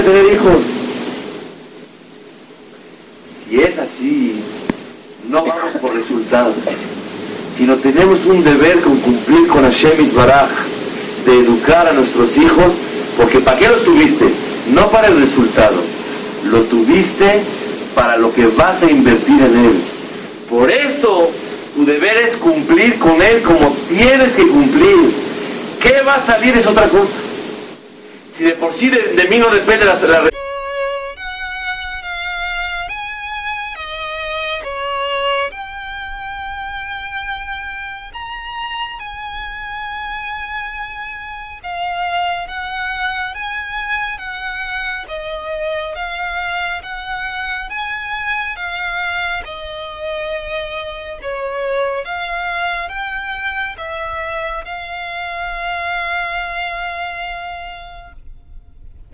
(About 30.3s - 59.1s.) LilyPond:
\new Staff \with { instrumentName = "violin" } { \time 4/4 \tempo 4 = 69 cis''4 fis''4 f''4 gis''4 | dis''4 cis''4 g''2~ | g''4 ais''4 gis''2~ | gis''4 f''4 fis''4 gis''4 |
fis''4 dis''4 f''4 fis''4 | gis''4 f''4 dis''2 | cis''4 f''4 g''4 e''4 | f''1 | }